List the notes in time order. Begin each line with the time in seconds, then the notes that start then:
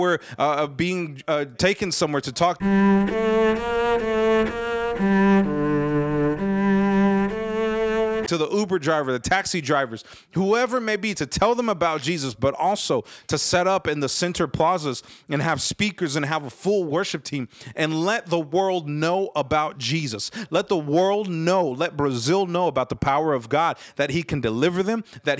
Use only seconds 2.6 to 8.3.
2.60 G3
3.09 A3
3.56 A#3
3.99 A3
4.48 A#3
4.98 G3
5.44 D3
6.38 G3
7.29 A3